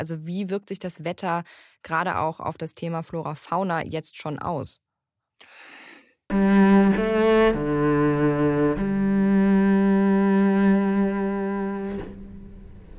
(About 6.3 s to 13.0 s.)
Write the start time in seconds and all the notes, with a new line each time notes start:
6.30 G3
6.96 A3
7.54 D3
8.77 G3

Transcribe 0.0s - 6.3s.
Also wie wirkt sich das Wetter gerade auch auf das Thema Flora, Fauna jetzt schon aus?